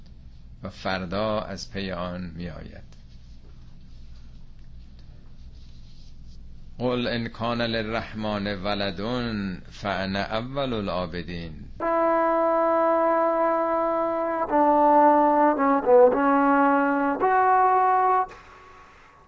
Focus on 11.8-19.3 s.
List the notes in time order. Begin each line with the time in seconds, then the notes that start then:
11.80 E4
14.49 D4
15.56 C#4
15.84 B3
16.12 C#4
17.21 F#4